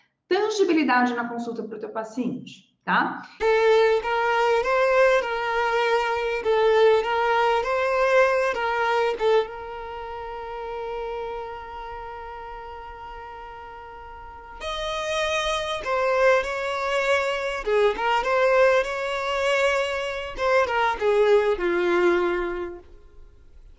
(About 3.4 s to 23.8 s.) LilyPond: \new Staff \with { instrumentName = "violin" } { \time 4/4 \tempo 4 = 99 a'4 ais'4 c''4 ais'4~ | ais'4 a'4 ais'4 c''4~ | c''8 ais'4 a'8 ais'2~ | ais'1~ |
ais'2~ ais'8 dis''4.~ | dis''8 c''4 cis''2 gis'8 | ais'8 c''4 cis''2~ cis''8 | c''8 ais'8 gis'4 f'2 | }